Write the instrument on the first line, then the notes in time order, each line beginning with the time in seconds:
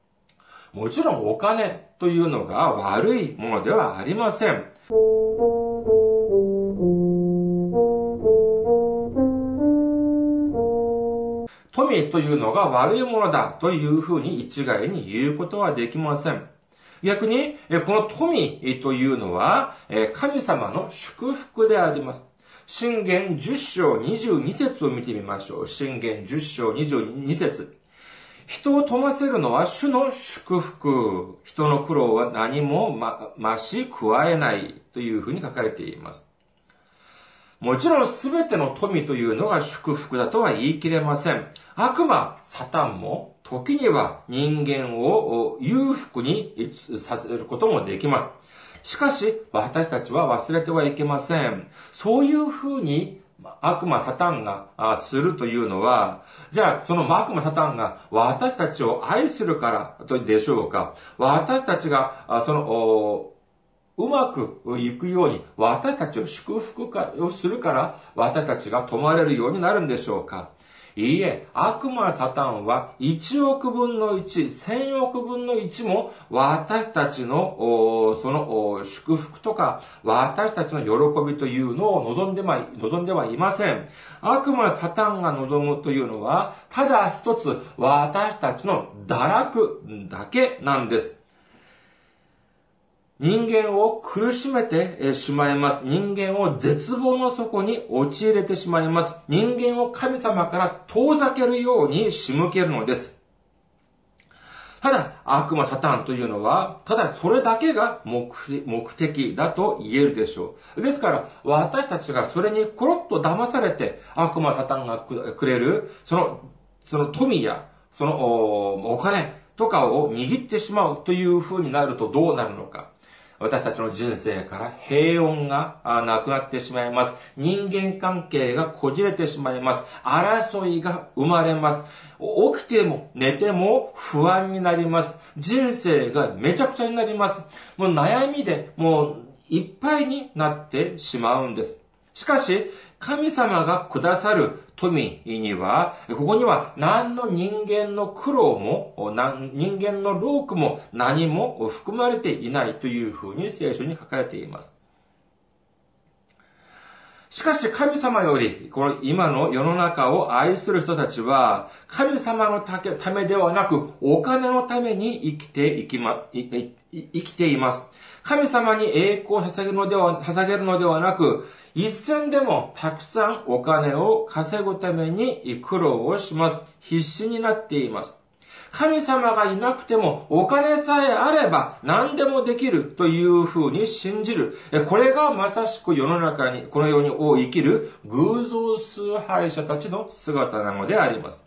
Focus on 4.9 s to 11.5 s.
tuba
4.90 A3
5.37 A#3
5.85 A3
6.28 G3
6.79 F3
7.72 A#3
8.22 A3
8.64 A#3
9.15 C4
9.57 D4
10.53 A#3